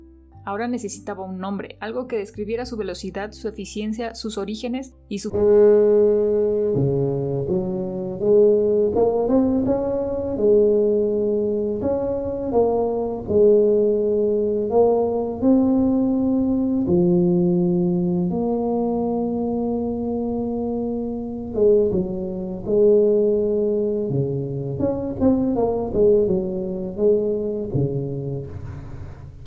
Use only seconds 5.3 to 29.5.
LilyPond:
\new Staff \with { instrumentName = "tuba" } { \time 4/4 \tempo 4 = 83 gis2 cis4 fis4 | gis4 ais8 c'8 cis'4 gis4~ | gis4 cis'4 ais4 gis4~ | gis4 ais4 c'2 |
f2 ais2~ | ais2~ ais8 gis8 fis4 | gis2 cis4 cis'8 c'8 | ais8 gis8 fis4 gis4 cis4 | }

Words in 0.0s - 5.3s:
Ahora necesitaba un nombre, algo que describiera su velocidad, su eficiencia, sus orígenes y su